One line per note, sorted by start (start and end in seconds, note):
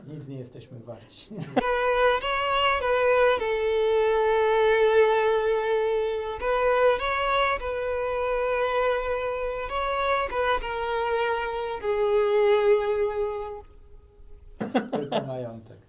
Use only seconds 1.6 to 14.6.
1.60 2.20 B4
2.21 2.80 C#5
2.80 3.38 B4
3.38 6.38 A4
6.40 6.99 B4
6.99 7.59 C#5
7.59 9.69 B4
9.69 10.29 C#5
10.30 10.60 B4
10.61 11.80 A#4
11.80 13.60 G#4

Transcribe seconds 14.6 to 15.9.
tylko majątek.